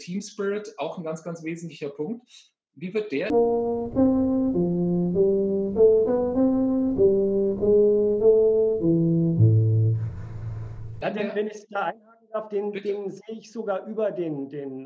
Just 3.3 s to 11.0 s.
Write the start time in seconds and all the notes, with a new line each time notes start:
3.30 A#3
3.95 C4
4.53 F3
5.14 G3
5.75 A3
6.06 B3
6.34 C4
6.96 G3
7.60 G#3
8.20 A3
8.80 E3
9.37 A2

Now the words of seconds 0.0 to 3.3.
Team Spirit, auch ein ganz, ganz wesentlicher Punkt. Wie wird der?